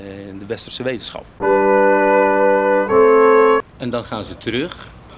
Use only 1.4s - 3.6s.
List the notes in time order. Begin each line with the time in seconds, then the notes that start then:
1.40 G3 D4 B4
2.86 A3 C4 A4 C#5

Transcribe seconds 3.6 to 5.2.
En dan gaan ze terug,